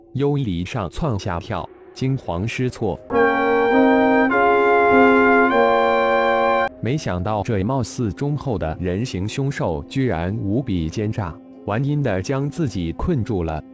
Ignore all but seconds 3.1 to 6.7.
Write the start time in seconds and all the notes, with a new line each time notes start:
3.10 A#3 C#4 A#4 G5
3.71 C4 D#4
4.29 C#4 F4 G#4 F5
4.90 C4
5.49 A#3 C#5 G5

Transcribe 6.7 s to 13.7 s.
没想到这貌似忠厚的人形凶兽，居然无比奸诈，玩阴的将自己困住了。